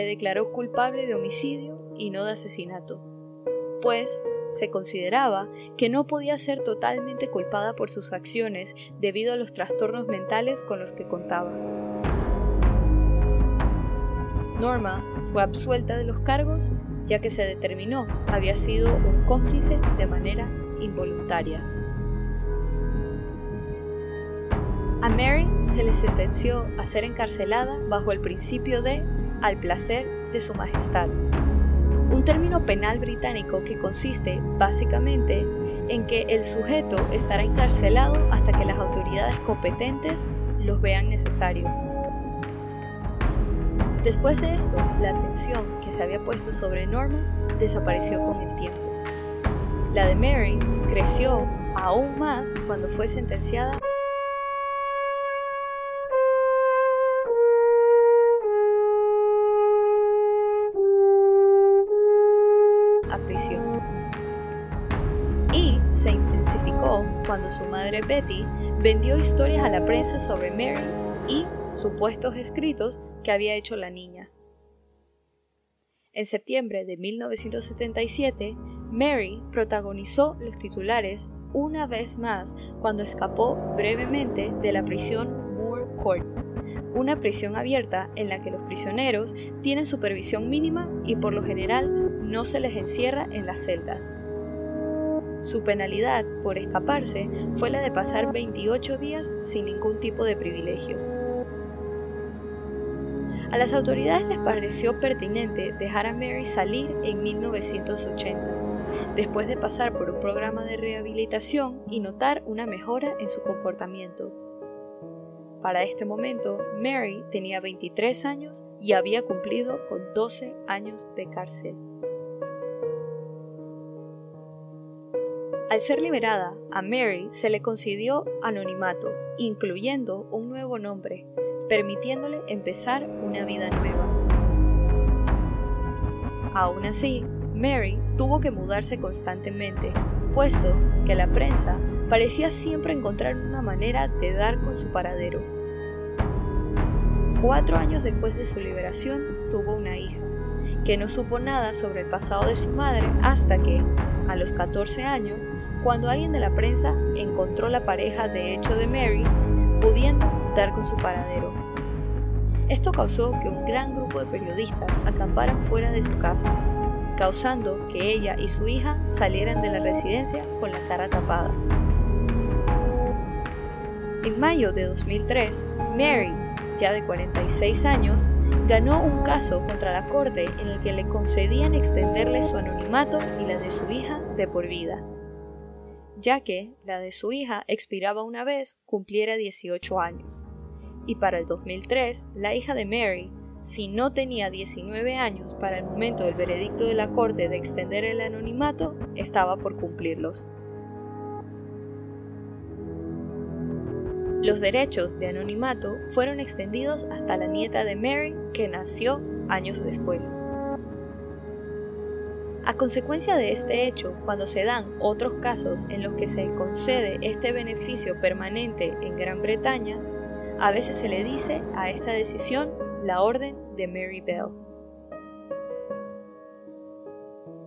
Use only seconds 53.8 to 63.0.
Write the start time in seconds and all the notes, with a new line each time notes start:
53.81 C#5
56.10 C5
57.26 A#4
58.41 G#4
60.74 G4
61.87 G#4